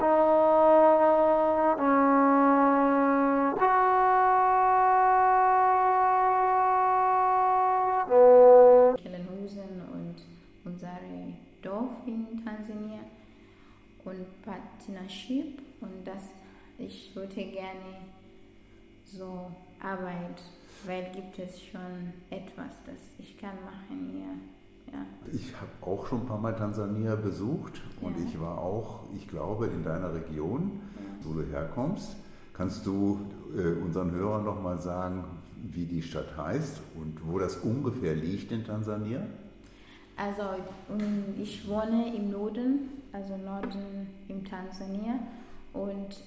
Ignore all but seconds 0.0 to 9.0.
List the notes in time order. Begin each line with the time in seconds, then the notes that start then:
0.00 D#4
1.77 C#4
3.60 F#4
8.06 B3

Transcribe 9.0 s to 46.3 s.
Kellenhusen und unserem Dorf in Tansania und Partnership? Und das ich würde gerne so Arbeit, weil gibt es schon etwas, das ich kann machen hier ja. Ich habe auch schon ein paar Mal Tansania besucht und ja. ich war auch, ich glaube, in deiner Region, ja. wo du herkommst. Kannst du äh, unseren Hörern noch mal sagen, wie die Stadt heißt und wo das ungefähr liegt in Tansania? Also ich wohne im Norden, also Norden in Tansania und